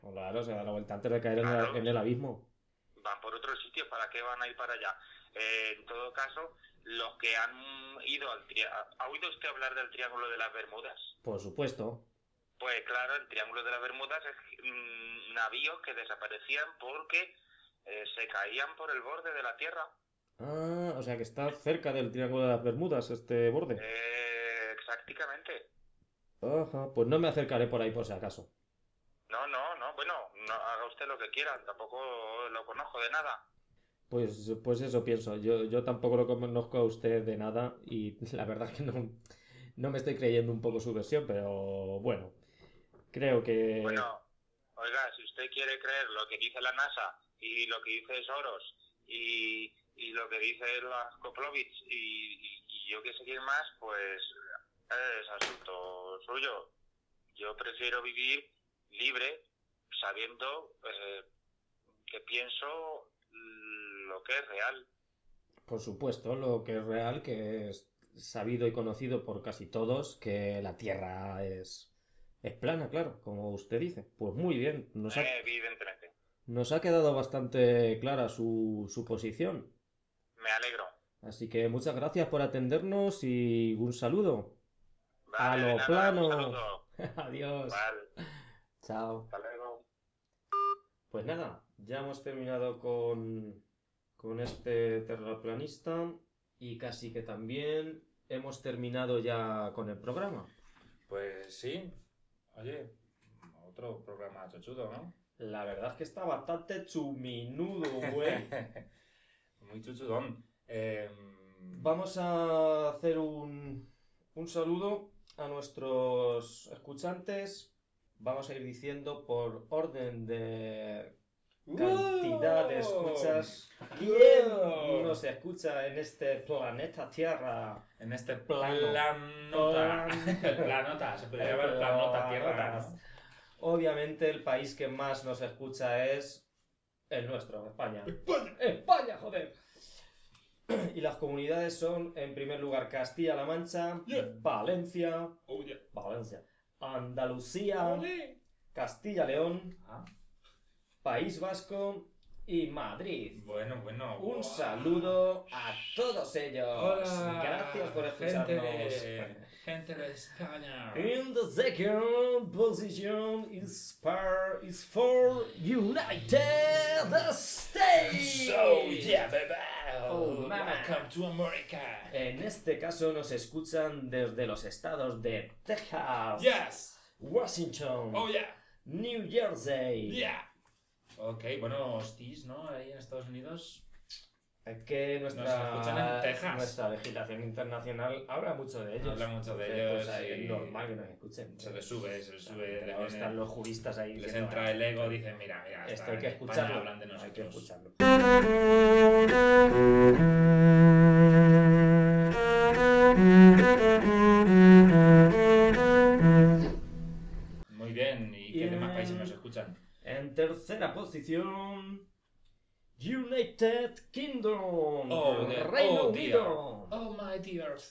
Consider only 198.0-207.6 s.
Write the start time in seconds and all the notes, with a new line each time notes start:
198.00 C4
198.20 B3
198.42 A3
199.31 B3
199.70 B2
200.17 E3
202.31 A#3
202.75 B3
203.15 F#3
203.60 B3
203.78 A3
204.04 G#3
204.46 F#3
204.89 E3
205.31 A3
205.75 B3
206.19 E3